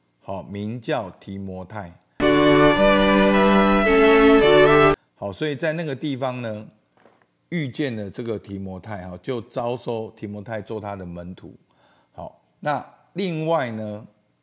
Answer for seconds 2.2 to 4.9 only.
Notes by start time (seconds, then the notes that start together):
2.20 D3 D4 F#4 D5
2.76 G3 B4
3.33 E5
3.84 A3 C#4 A4
4.41 D3 F#4 D5
4.65 G4 E5